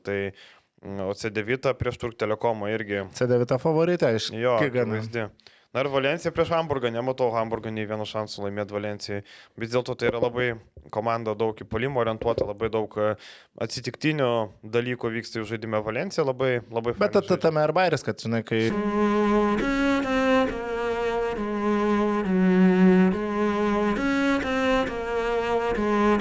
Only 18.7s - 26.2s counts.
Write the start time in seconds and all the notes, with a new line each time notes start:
18.70 G#3
19.60 C#4
20.03 C4
20.49 A#3
21.36 G#3
22.24 F#3
23.12 G#3
23.96 C#4
24.43 C4
24.87 A#3
25.75 G#3